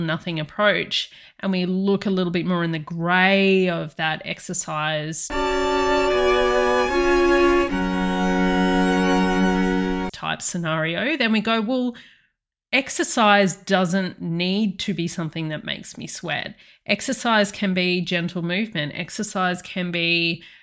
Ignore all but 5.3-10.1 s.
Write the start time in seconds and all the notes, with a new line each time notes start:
5.30 C#4 F#4 D5 A5
6.10 B3 G#5
6.88 C#4 F4 C#5
7.68 F#3 C#4 A#4 F#5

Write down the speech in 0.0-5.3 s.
nothing approach and we look a little bit more in the gray of that exercise